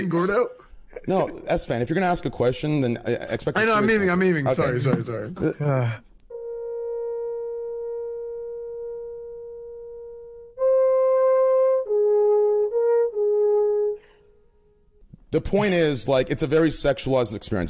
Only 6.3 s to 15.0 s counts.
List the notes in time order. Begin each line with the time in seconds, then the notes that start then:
6.30 A#4
10.57 C5
11.86 G#4
12.71 A#4
13.13 G#4